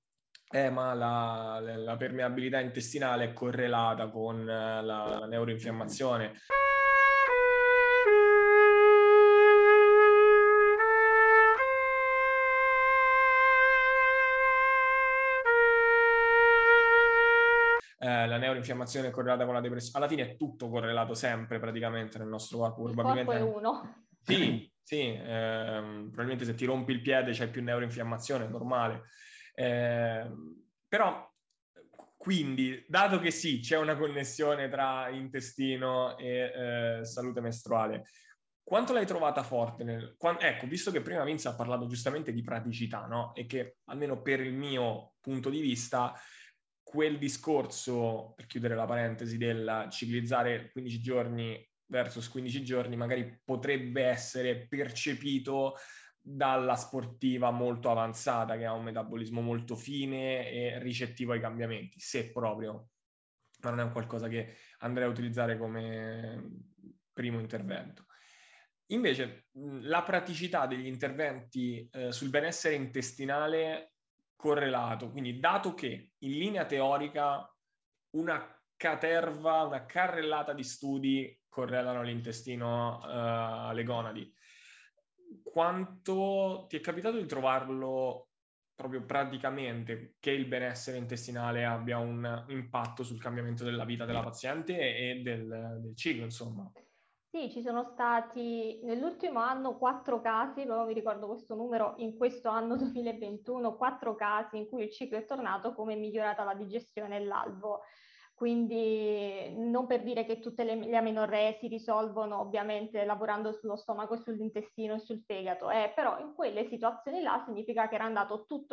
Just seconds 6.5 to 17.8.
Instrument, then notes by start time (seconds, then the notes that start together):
trumpet
6.50 C#5
7.28 B4
8.05 G#4
10.78 A4
11.58 C5
15.45 A#4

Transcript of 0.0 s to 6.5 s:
eh, ma la, la, permeabilità intestinale è correlata con eh, la, la neuroinfiammazione,